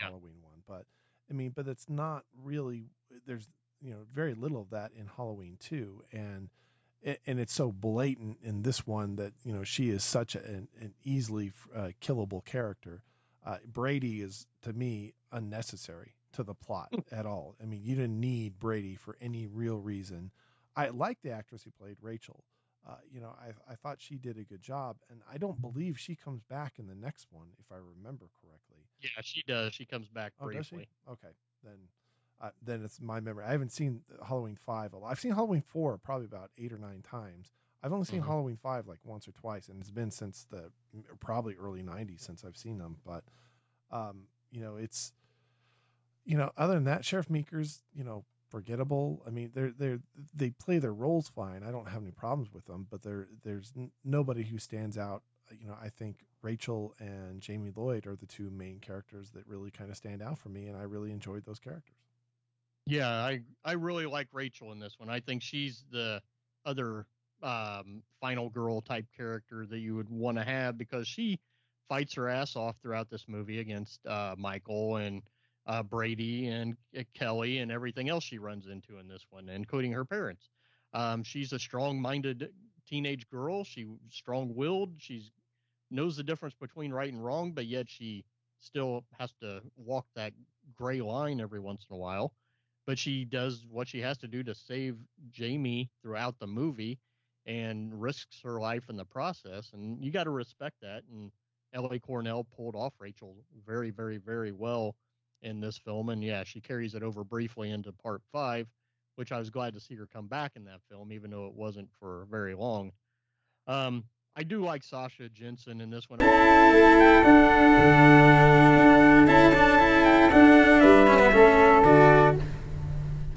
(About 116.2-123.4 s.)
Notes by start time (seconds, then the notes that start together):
116.20 C#4 E4 A4 A5
116.71 A3
116.99 G5
117.23 D4 F#5
117.78 D3
118.76 D4
119.27 C#4 E4 A5
119.54 D4
119.78 E4
120.04 G5
120.30 D4 F#5
120.80 G3 B4 E5
121.07 C#4
121.19 B3
121.32 A3 C#4 A4
121.83 D3 F#4 D5